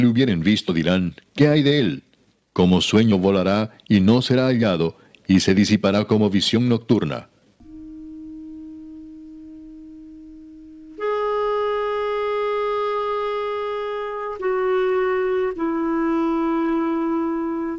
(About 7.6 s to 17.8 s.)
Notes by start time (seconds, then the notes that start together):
7.60 D#4
10.98 G#4
14.39 F#4
15.56 E4